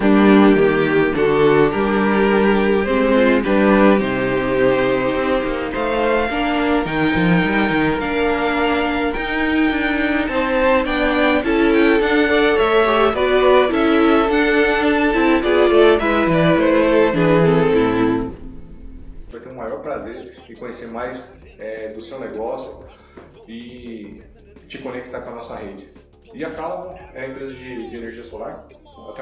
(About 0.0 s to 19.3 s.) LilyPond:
<<
  \new Staff \with { instrumentName = "violin" } { \time 4/4 \tempo 4 = 105 g'2 a'4 ais'4~ | ais'4 c''4 b'4 c''4~ | c''2 f''2 | g''2 f''2 |
g''2 a''4 g''4 | a''8 g''8 fis''4 e''4 d''4 | e''4 fis''4 a''4 d''4 | e''8 d''8 c''4 b'8 a'4. | }
  \new Staff \with { instrumentName = "violin" } { \time 4/4 d'4 g'4 fis'4 g'4~ | g'4. f'8 g'2~ | g'2 c''4 ais'4~ | ais'1~ |
ais'2 c''4 d''4 | a'4. d''8 cis''4 b'4 | a'2. gis'8 a'8 | b'4. a'8 gis'4 e'4 | }
  \new Staff \with { instrumentName = "viola" } { \time 4/4 ais2 d'2~ | d'4 c'4 d'4 dis'4~ | dis'2. d'4 | dis'2 d'2 |
dis'2. d'4 | e'4 d'8 a'4 g'8 fis'4 | e'4 d'4. e'8 f'4 | e'2 d'8 c'4. | }
  \new Staff \with { instrumentName = "cello" } { \time 4/4 g4 dis4 d4 g4~ | g4 gis4 g4 c4~ | c4 c'8 ais8 a4 ais4 | dis8 f8 g8 dis8 ais2 |
dis'4 d'4 c'4 b4 | cis'4 d'4 a4 b4 | cis'4 d'4. c'8 b8 a8 | gis8 e8 a4 e4 a,4 | }
>>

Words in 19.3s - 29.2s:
vai ter o maior prazer em conhecer mais é, do seu negócio e te conectar com a nossa rede. E a Calvo é a empresa de, de energia solar. Até